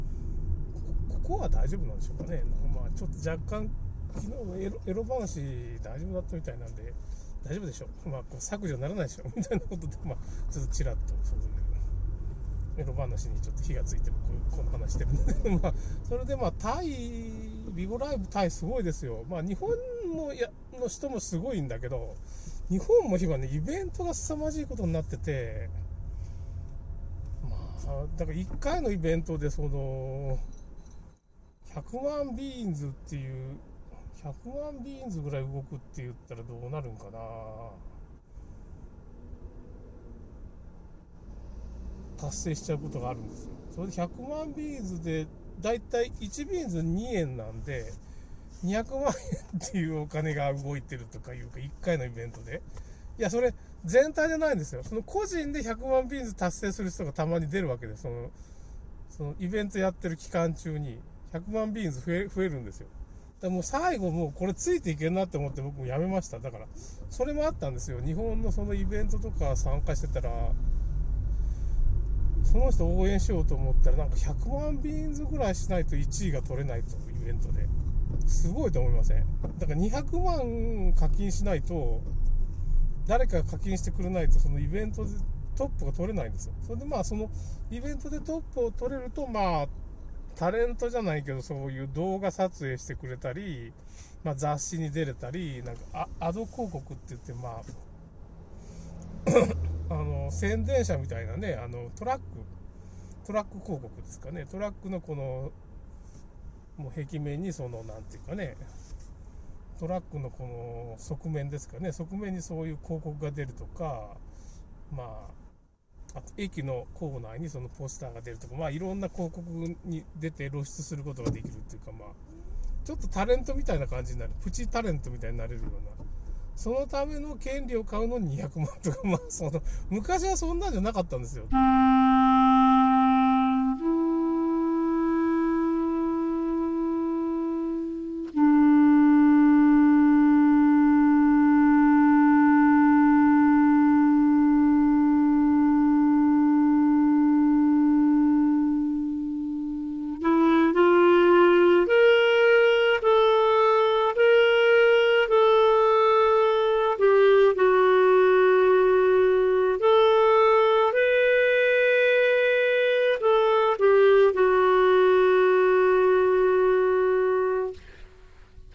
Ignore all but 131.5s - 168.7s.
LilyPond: \new Staff \with { instrumentName = "clarinet" } { \time 4/4 \tempo 4 = 53 c'2 e'2~ | e'2 d'2~ | d'1~ | d'1~ |
d'8 e'8 f'4 ais'4 a'4 | ais'4 a'4. g'8 fis'4~ | fis'4 a'4 b'2 | a'8 g'8 fis'2. | }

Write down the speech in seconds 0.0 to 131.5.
ここは大丈夫なんでしょうかね。まあちょっと若干昨日エロエロ話大丈夫だったみたいなんで大丈夫でしょう。まあこう削除ならないでしょみたいなことでまあちょっとちらっとそうで。すねエロ話にちょっと火がついてるこの話してるので まあそれでまあタイ BIGO LIVE タイすごいですよ。まあ日本もやの人もすごいんだけど、日本も今ね、イベントが凄まじいことになってて、まあ、だから1回のイベントでその、100万ビーンズっていう、100万ビーンズぐらい動くって言ったらどうなるんかな 達成しちゃうことがあるんですよ。それで100万ビーンズで だいたい1ビーンズ2円なんで、200万円っていうお金が動いてるとかいうか、1回のイベントで。いや、それ、全体じゃないんですよ。その個人で100万ビーンズ達成する人がたまに出るわけで。その、そのイベントやってる期間中に、100万ビーンズ増え増えるんですよ。だもう最後もうこれついていけんなって思って僕もやめました。だから、それもあったんですよ。日本のそのイベントとか参加してたら、その人応援しようと思ったらなんか100万ビーンズぐらいしないと1位が取れないと イベントで。すごいと思いません？だから200万課金しないと 誰かが課金してくれないとそのイベントでトップが取れないんですよ。それでまあそのイベントでトップを取れるとまあタレントじゃないけどそういう動画撮影してくれたり、まあ、雑誌に出れたりなんかアド広告って言ってまあ宣伝車みたいなねあのトラックトラック広告ですかね。トラックのこのもう壁面にその何て言うかね。トラックのこの側面ですかね。側面にそういう広告が出るとかまああと駅の構内にそのポスターが出るとかまあいろんな広告に出て露出することができるっていうかまあちょっとタレントみたいな感じになる。プチタレントみたいになれるような そのための権利を買うのに200万とか、まあ、その、昔はそんなんじゃなかったんですよ。